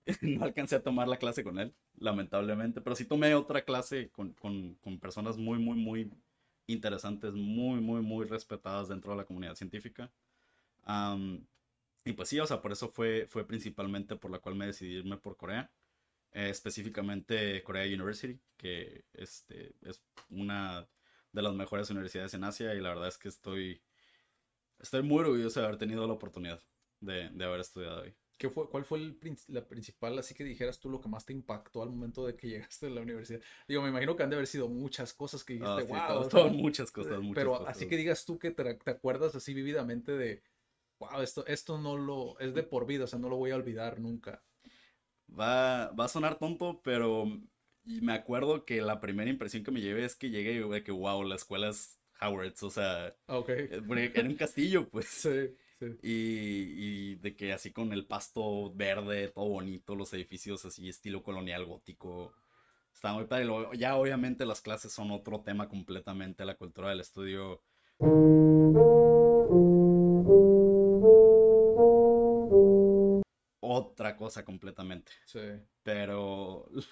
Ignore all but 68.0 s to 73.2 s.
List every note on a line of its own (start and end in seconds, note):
68.02 68.73 D#3
68.73 69.48 A#3
69.50 70.25 F3
70.27 71.01 G3
71.01 71.76 A3
71.76 72.50 A#3
72.50 73.23 G3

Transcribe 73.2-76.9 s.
otra cosa completamente. sí. Pero